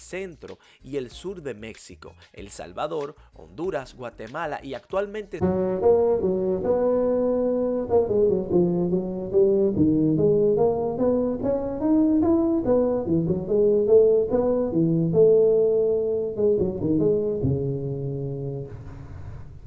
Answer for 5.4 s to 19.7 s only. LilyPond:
\new Staff \with { instrumentName = "tuba" } { \time 4/4 \tempo 4 = 145 fis4 ais4 fis4 b4~ | b2 ais8 gis8 fis8 f8~ | f8 fis4 g4 dis4 gis8~ | gis8 ais4 b4 cis'4 dis'8~ |
dis'8 e'4 b4 e8 fis8 gis8~ | gis8 a4 b4 e4 a8~ | a2~ a8 gis8 fis8 dis8 | gis4 cis2. | }